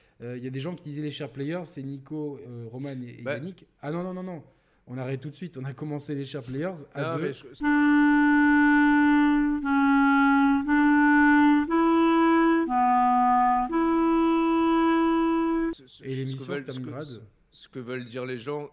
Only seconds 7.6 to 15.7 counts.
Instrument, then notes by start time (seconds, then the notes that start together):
clarinet
7.60 D4
9.62 C#4
10.64 D4
11.67 E4
12.66 B3
13.69 E4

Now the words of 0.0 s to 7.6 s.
euh, il y a des gens qui disaient les chers players, c'est Nico, Roman et, bah Yannick. Ah non, non, non, non. On arrête tout de suite. On a commencé les chers players à deux,